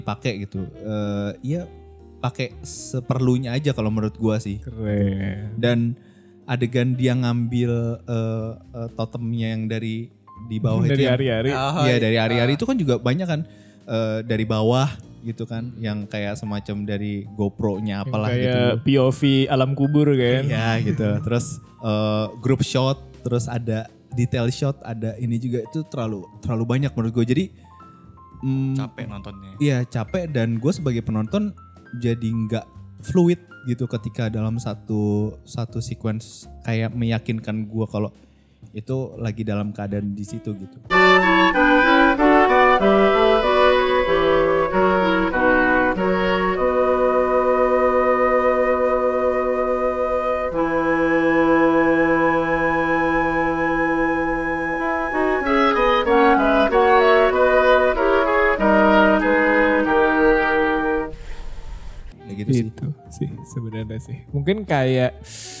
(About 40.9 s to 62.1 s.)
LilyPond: <<
  \new Staff \with { instrumentName = "flute" } { \time 4/4 \tempo 4 = 95 a''4 g''4 fis''4 e''4 | d''8 cis''2~ cis''8 b'4 | cis''4 dis''2.~ | dis''2.~ dis''16 gis''8.~ |
gis''1~ | gis''1 | fis''8 e''8 fis''8 e''8 dis''4 cis''4 | dis''4 b'4 ais'2 | }
  \new Staff \with { instrumentName = "oboe" } { \time 4/4 d''8 cis''8 b'4 a'8 d''8 b'4~ | b'2 ais'4 fis'4 | ais'4 b'2.~ | b'1~ |
b'1~ | b'2. e''8 dis''8 | cis''8 b'8 cis''4 b'4 ais'8 gis'8 | ais'4 gis'4 g'2 | }
  \new Staff \with { instrumentName = "clarinet" } { \time 4/4 fis'8 e'8 d'8 e'8 fis'4 g'4 | fis'4 g'4 fis'8 e'8 dis'4 | fis'1~ | fis'2.~ fis'16 e'8.~ |
e'1~ | e'2~ e'8 fis'8 gis'4 | cis'4 fis'2 g'8 gis'8 | dis'1 | }
  \new Staff \with { instrumentName = "bassoon" } { \time 4/4 fis4 b8 cis'8 d'8 b8 g8 a8 | b4 e4 fis4 b,4 | fis4 b2.~ | b2.~ b16 e8.~ |
e1~ | e2 e'8 dis'8 cis'8 b8 | ais8 gis8 ais4 b4 e'4 | g4 gis4 dis2 | }
>>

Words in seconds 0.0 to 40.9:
dipakai gitu. Eh iya pakai seperlunya aja kalau menurut gua sih. Keren. Dan adegan dia ngambil eh, eh, totemnya yang dari di bawah itu Dari yang- hari-hari. Ah, Iya, dari hari-hari itu kan juga banyak kan eh, dari bawah gitu kan yang kayak semacam dari GoPro-nya Yang apalah kayak gitu. POV alam kubur kan. Iya gitu. Terus eh, group shot, terus ada detail shot, ada ini juga itu terlalu terlalu banyak menurut gue. Jadi mm, Capek nontonnya. Iya capek dan gue sebagai penonton jadi nggak fluid gitu ketika dalam satu satu sequence kayak meyakinkan gue kalau itu lagi dalam keadaan di situ gitu.